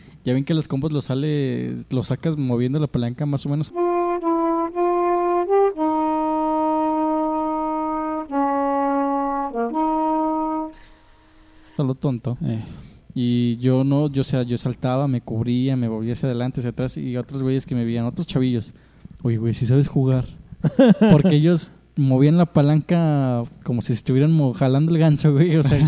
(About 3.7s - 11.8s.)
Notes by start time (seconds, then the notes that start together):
3.70 F4
4.18 E4
4.70 F4
5.45 G4
5.73 D#4
8.25 C#4
9.51 A#3
9.70 D#4